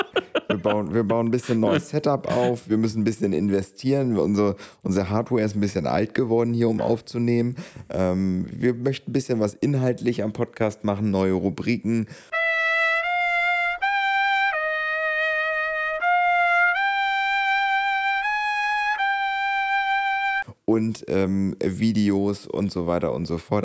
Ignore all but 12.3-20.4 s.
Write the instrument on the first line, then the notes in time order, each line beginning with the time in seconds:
trumpet
12.32 E5
13.02 F5
13.81 G5
14.52 D#5
16.00 F5
16.74 G5
18.22 G#5
18.98 G5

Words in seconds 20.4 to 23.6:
und ähm, Videos und so weiter und so fort.